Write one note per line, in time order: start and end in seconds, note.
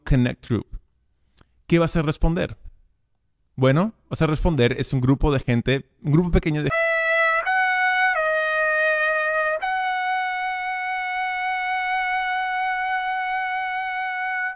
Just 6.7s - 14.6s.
6.70 7.41 E5
7.45 8.15 F#5
8.15 9.58 D#5
9.61 14.55 F#5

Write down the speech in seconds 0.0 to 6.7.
connect group? ¿Qué vas a responder? Bueno, vas a responder, es un grupo de gente, un grupo pequeño de